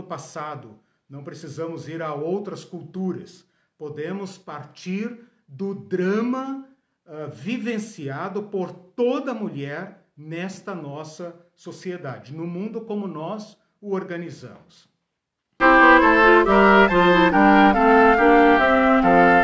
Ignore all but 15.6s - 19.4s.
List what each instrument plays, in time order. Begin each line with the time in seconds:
15.60 bassoon C4, clarinet E4, oboe G4, flute C5
15.79 bassoon B3
16.00 bassoon A3, oboe A4
16.23 clarinet F4
16.44 bassoon G3, clarinet G4, oboe A#4, flute E5
16.87 bassoon F3, clarinet F4, oboe C5, flute A5
17.12 clarinet E4
17.30 bassoon G3, clarinet D4, oboe A#4, flute G5
17.72 bassoon A3, clarinet C4, oboe A4, flute F5
18.16 bassoon A#3, clarinet D4, oboe G4
18.58 bassoon C4, clarinet C4, flute E5
19.02 bassoon F3, oboe A4, flute F5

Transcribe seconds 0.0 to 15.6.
passado, não precisamos ir a outras culturas. Podemos partir do drama uh, vivenciado por toda mulher nesta nossa sociedade, no mundo como nós o organizamos.